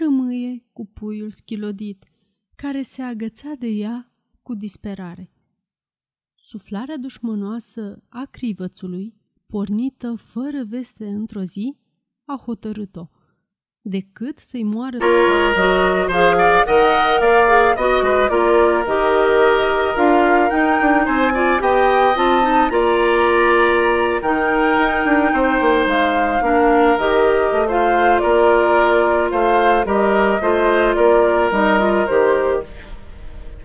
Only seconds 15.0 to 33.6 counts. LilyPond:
<<
  \new Staff \with { instrumentName = "flute" } { \time 4/4 \tempo 4 = 109 cis''4 dis''4 f''4 fis''4 | f''4 dis''4 d''4 dis''4~ | dis''4 f''4 g''4 gis''4 | g''4 a''4 ais''2~ |
ais''8. g''2. f''16~ | f''4.~ f''16 dis''4~ dis''16 f''4 | d''2 f''4 dis''4~ | dis''4 d''4 dis''4 c''4 | }
  \new Staff \with { instrumentName = "oboe" } { \time 4/4 ais'2 c''8 d''8 dis''4 | d''4 dis''8 b'8 ais'2~ | ais'2. c''8 d''8 | dis''2 d''2~ |
d''8. ais'2 c''4~ c''16~ | c''8. ais'2~ ais'16 c''4 | ais'2 c''4 ais'4 | c''4 ais'2. | }
  \new Staff \with { instrumentName = "clarinet" } { \time 4/4 f'4 fis'4 gis'4 ais'4~ | ais'8 gis'8 fis'4 f'4 g'4~ | g'4 f'4 dis'4. f'8 | g'4 f'8 dis'8 f'2~ |
f'8. dis'2.~ dis'16~ | dis'8. d'4 g'4~ g'16 f'4~ | f'2. g'4 | f'2 dis'8 f'8 g'4 | }
  \new Staff \with { instrumentName = "bassoon" } { \time 4/4 ais8 gis8 fis4 f4 dis4 | ais4 b8 gis8 ais4 dis4~ | dis4 d'4 dis'8 d'8 c'4 | b4 c'4 ais2~ |
ais8. dis4 dis'8 d'8 c'8 ais8 gis16~ | gis8. ais4 dis4 a4~ a16 | ais2 a4 g4 | a4 ais4 g4 dis4 | }
>>